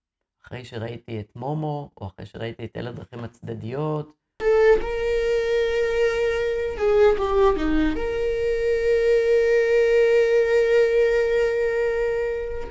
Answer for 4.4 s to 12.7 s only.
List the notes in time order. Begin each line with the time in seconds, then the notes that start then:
4.40 A4
4.81 A#4
6.77 G#4
7.17 G4
7.56 D#4
7.95 A#4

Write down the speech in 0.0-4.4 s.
אחרי שראיתי את מומו, או אחרי שראיתי את אל הדרכים הצדדיות,